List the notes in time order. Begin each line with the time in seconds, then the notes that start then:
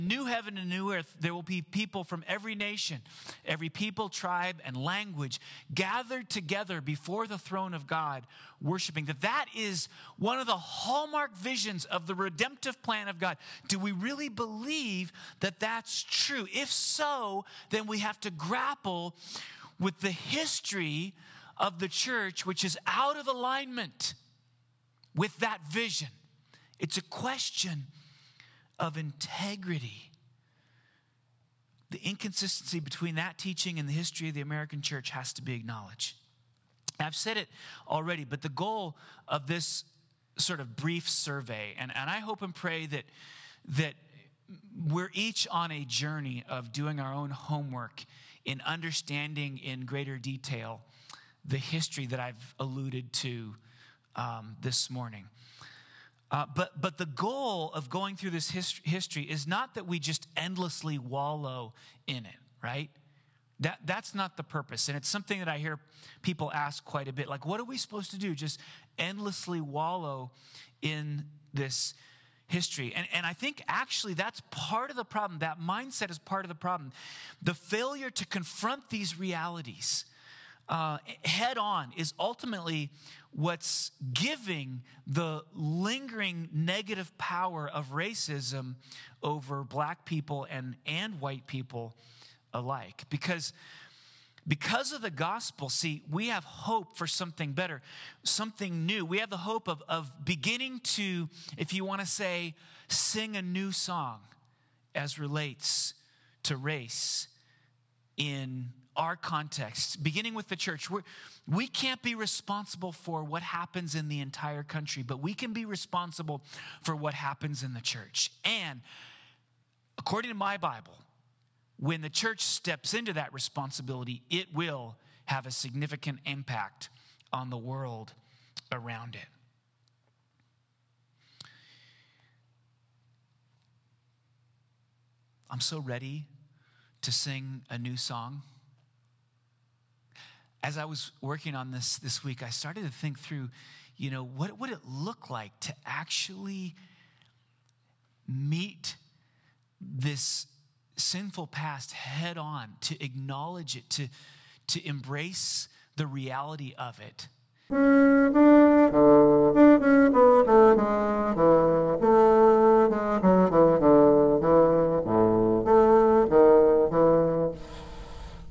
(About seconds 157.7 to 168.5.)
157.70 C#4
158.32 D4
158.91 D3
159.53 D4
159.80 C#4
160.12 B3
160.46 A3
160.75 G#3
161.35 E3
162.01 A3
162.89 G#3
163.21 F#3
163.50 E3
163.79 D3
164.40 E3
165.04 A2
165.64 A3
166.29 D#3
166.89 E3